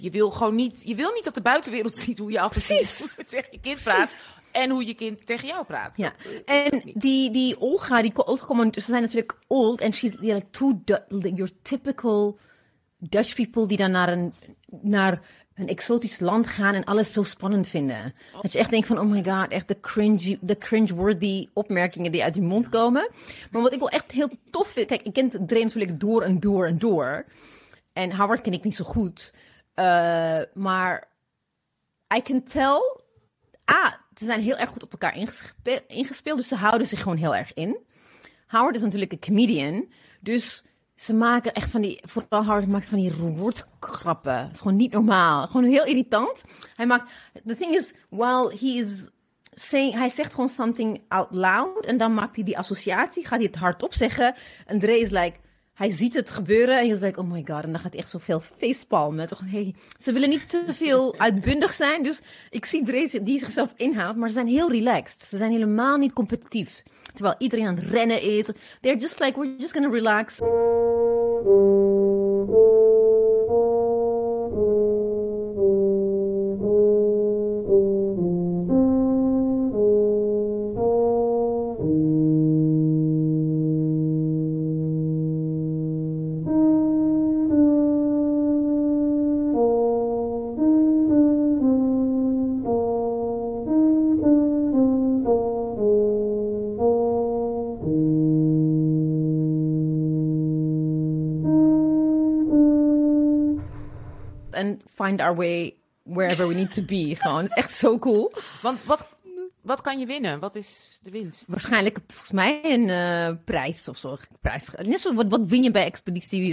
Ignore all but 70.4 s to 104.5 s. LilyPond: \new Staff \with { instrumentName = "tuba" } { \time 4/4 \tempo 4 = 58 ais4 g4 a4 ais4 | gis4 g4 gis4 g8 f8 | c'4 gis4 ais4 dis4~ | dis2.~ dis8 dis'8~ |
dis'8 d'2 ais4 dis'8 | d'8 c'4 ais4 dis'8 d'8 c'8 | ais8 gis4 ais4 dis4.~ | dis2 dis'4 d'4 | }